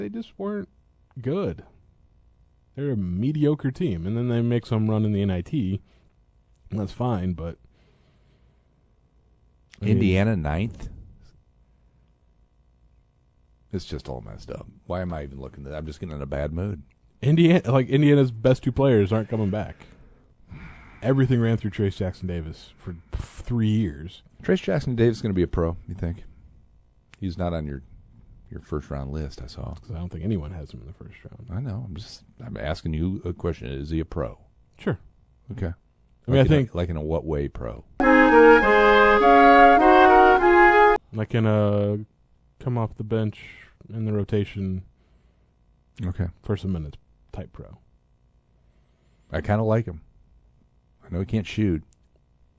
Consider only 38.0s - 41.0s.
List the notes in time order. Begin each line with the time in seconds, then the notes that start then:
38.00 C4 D#4 G#4 G#5
38.30 A#3 A#4
38.61 G#3 G#4 C5
39.19 C#4 C#5 F5
39.76 D#4 F#4 C5 F#5
40.08 A#4
40.37 F4 G#4 G#5
40.69 G#4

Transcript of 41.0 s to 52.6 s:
like in a come off the bench in the rotation Okay. for some minutes type pro. I kind of like him. I know he can't shoot.